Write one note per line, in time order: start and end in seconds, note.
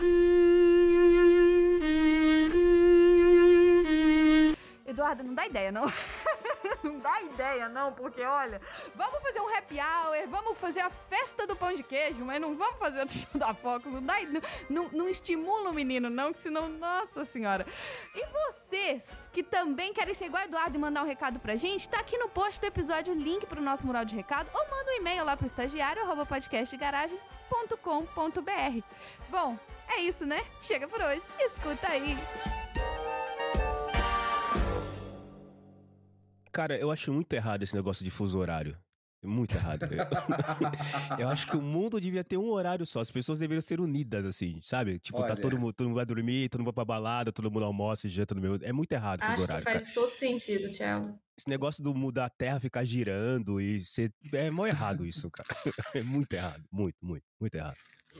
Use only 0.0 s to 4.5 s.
0.00 1.80 F4
1.80 2.48 D#4
2.52 3.84 F4
3.84 4.52 D#4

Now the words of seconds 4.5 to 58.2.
Eduardo, não dá ideia, não. não dá ideia, não, porque olha, vamos fazer um happy hour, vamos fazer a festa do pão de queijo, mas não vamos fazer outro show da Focus. Não, dá, não, não, estimula o menino, não, que senão, nossa senhora. E vocês que também querem ser igual Eduardo e mandar um recado pra gente, tá aqui no post do episódio o link pro nosso mural de recado ou manda um e-mail lá pro estagiário podcastgaragem.com.br. Bom, é isso, né? Chega por hoje. Escuta aí. Cara, eu acho muito errado esse negócio de fuso horário. Muito errado. Eu, acho que o mundo devia ter um horário só. As pessoas deveriam ser unidas, assim, sabe? Tipo, tá Olha. todo mundo, todo mundo vai dormir, todo mundo vai pra balada, todo mundo almoça, janta no meu. É muito errado que horário. cara. faz todo sentido, Tchelo. Esse negócio do mudar a terra, ficar girando e ser. É mó errado isso, cara. É muito errado. Muito, muito, muito errado.